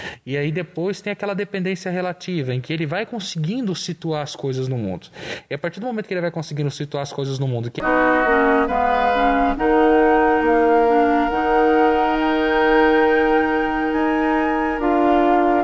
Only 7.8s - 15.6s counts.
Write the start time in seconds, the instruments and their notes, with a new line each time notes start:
7.80 bassoon B3, clarinet D#4, oboe F#4, flute D#5
8.24 bassoon A#3, clarinet C#4
8.67 bassoon G#3, clarinet B3, oboe B4, flute F5
9.14 clarinet C#4
9.56 bassoon D#3, clarinet D#4, oboe A#4, flute F#5
10.41 bassoon A#3, flute F5
10.87 clarinet D4
11.29 bassoon D#3, clarinet D#4, flute F#5
12.19 flute G5
13.92 bassoon D#4, flute G#5
14.78 bassoon D4, clarinet F4, flute F5